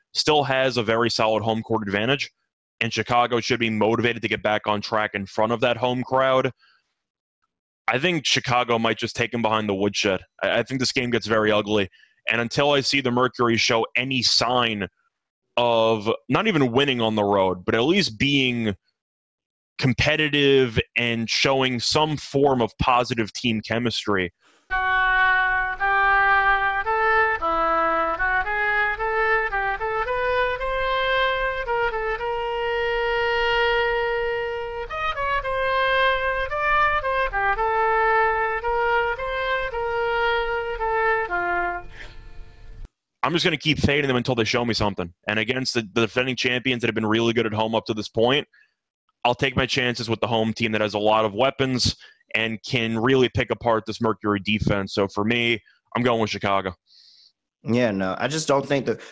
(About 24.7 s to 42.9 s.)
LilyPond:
\new Staff \with { instrumentName = "oboe" } { \time 4/4 \tempo 4 = 112 fis'2 g'2 | a'4 e'4. fis'8 gis'4 | a'4 g'8 a'8 b'4 c''4~ | c''4 ais'8 a'8 ais'2~ |
ais'2. dis''8 cis''8 | c''2 d''4 c''8 g'8 | a'2 ais'4 c''4 | ais'2 a'4 f'4 | }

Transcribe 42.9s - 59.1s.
I'm just going to keep fading them until they show me something. And against the, the, defending champions that have been really good at home up to this point, I'll take my chances with the home team that has a lot of weapons and can really pick apart this Mercury defense. So for me, I'm going with Chicago. Yeah, no, I just don't think that.